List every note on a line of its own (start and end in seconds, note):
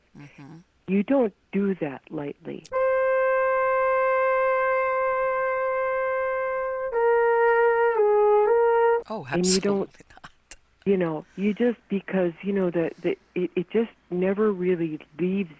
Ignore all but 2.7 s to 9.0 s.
2.71 6.92 C5
6.92 7.96 A#4
7.96 8.47 G#4
8.47 8.99 A#4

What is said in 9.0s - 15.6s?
oh and you don't, absolutely not you know, you just because you know that the, it it just never really leaves